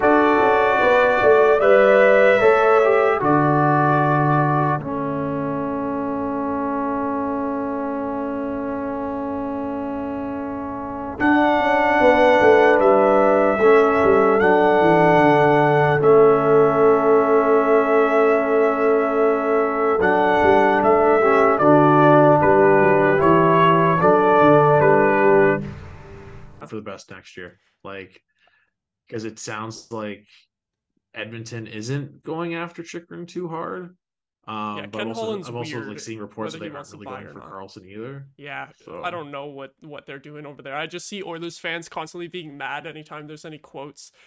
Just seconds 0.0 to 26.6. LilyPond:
<<
  \new Staff \with { instrumentName = "trumpet" } { \time 4/4 \tempo 4 = 75 d''2 e''2 | d''2 e''2~ | e''1~ | e''2 fis''2 |
e''2 fis''2 | e''1~ | e''4 fis''4 e''4 d''4 | b'4 cis''4 d''4 b'4 | }
  \new Staff \with { instrumentName = "horn" } { \time 4/4 a'4 b'8 d''4. cis''4 | a'1~ | a'1~ | a'2. b'4~ |
b'4 a'2.~ | a'1~ | a'2~ a'8 g'8 fis'4 | g'2 a'4. g'8 | }
  \new Staff \with { instrumentName = "trombone" } { \time 4/4 fis'2 b'4 a'8 g'8 | fis'2 cis'2~ | cis'1~ | cis'2 d'2~ |
d'4 cis'4 d'2 | cis'1~ | cis'4 d'4. cis'8 d'4~ | d'4 e'4 d'2 | }
  \new Staff \with { instrumentName = "tuba" } { \time 4/4 d'8 cis'8 b8 a8 g4 a4 | d2 a2~ | a1~ | a2 d'8 cis'8 b8 a8 |
g4 a8 g8 fis8 e8 d4 | a1~ | a4 fis8 g8 a4 d4 | g8 fis8 e4 fis8 d8 g4 | }
>>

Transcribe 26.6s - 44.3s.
hope for the best next year. Like, because it sounds like Edmonton isn't going after Chychrun too hard. Um, yeah, but Ken also, Holland's I'm also like seeing reports that they aren't really going for not. Karlsson either. Yeah, so. I don't know what what they're doing over there. I just see Oilers fans constantly being mad anytime there's any quotes